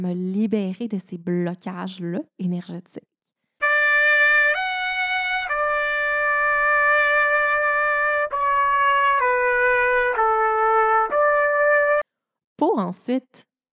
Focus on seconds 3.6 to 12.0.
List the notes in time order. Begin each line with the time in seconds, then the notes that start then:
3.61 D5
4.54 F#5
5.48 D5
8.31 C#5
9.20 B4
10.16 A4
11.10 D5